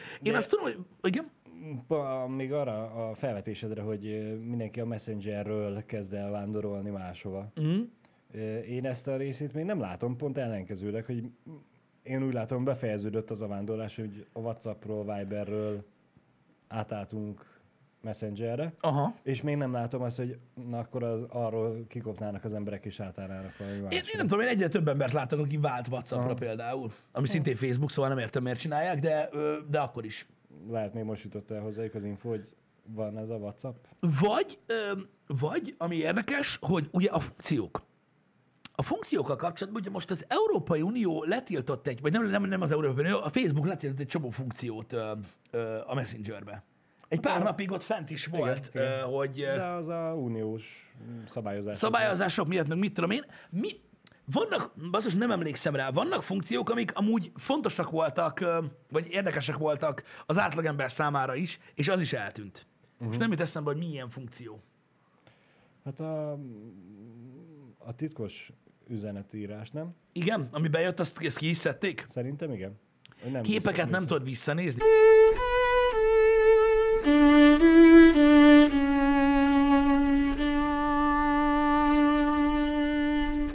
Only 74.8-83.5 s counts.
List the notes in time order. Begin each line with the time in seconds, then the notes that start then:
74.80 A4
75.36 B4
75.92 A4
77.04 D4
77.60 E4
78.14 D4
78.70 C#4
80.37 D4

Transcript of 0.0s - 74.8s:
Én De- azt tudom, hogy igen, Még arra a felvetésedre, hogy mindenki a Messengerről kezd el vándorolni máshova. Ö, Én ezt a részét még nem látom, pont ellenkezőleg, hogy én úgy látom, befejeződött az a vándorlás, hogy a Whatsappról, Viberről átálltunk Messengerre, aha. és még nem látom azt, hogy na akkor az, arról kikopnának az emberek és átállnának valami Én, másra. én nem tudom, én egyre több embert látok, aki vált WhatsAppra Aha. például, ami szintén Facebook, szóval nem értem, miért csinálják, de, de akkor is. Lehet még most jutott el hozzájuk az info, hogy van ez a WhatsApp. Vagy, vagy, ami érdekes, hogy ugye a funkciók. A funkciókkal kapcsolatban ugye most az Európai Unió letiltott egy, vagy nem, nem, nem az Európai Unió, a Facebook letiltott egy csomó funkciót ö, ö, a Messengerbe. Egy pár napig ott fent is volt, igen. ö, hogy... De az a uniós szabályozás. szabályozások miatt, meg mit tudom én. Mi, vannak, basszus, nem emlékszem rá, vannak funkciók, amik amúgy fontosak voltak, vagy érdekesek voltak az átlagember számára is, és az is eltűnt. Uh-huh. És nem jut eszembe, hogy milyen funkció. Hát a, a titkos üzenetírás, nem? Igen, ami bejött, azt, ezt ki is szedték? Szerintem igen. Nem Képeket vissza- nem tudod visszanézni.